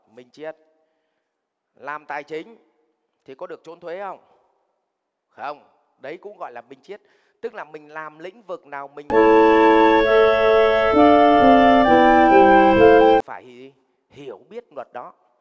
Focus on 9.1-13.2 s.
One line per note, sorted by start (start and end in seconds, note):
9.10 10.92 A3
9.10 10.03 E4
9.10 10.93 C#5
9.10 10.01 A5
10.04 11.86 A4
10.04 10.95 E5
10.93 11.38 D4
10.93 12.30 D5
10.93 11.83 F5
11.40 11.86 C4
11.83 12.30 B3
11.83 13.20 E4
11.83 12.74 G5
12.30 12.75 G3
12.30 13.20 C5
12.76 13.20 A3
12.76 12.99 F5
12.99 13.20 G5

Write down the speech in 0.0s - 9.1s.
minh triết làm tài chính thì có được trốn thuế không? Không. Đấy cũng gọi là minh triết. Tức là mình làm lĩnh vực nào mình